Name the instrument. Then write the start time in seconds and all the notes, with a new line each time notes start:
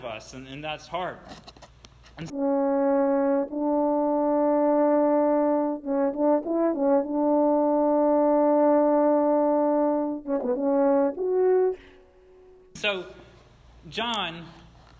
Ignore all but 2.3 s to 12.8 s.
horn
2.30 C#4
3.50 D4
5.83 C#4
6.13 D4
6.45 E4
6.74 C#4
7.03 D4
10.25 C#4
10.42 B3
10.55 C#4
11.17 F#4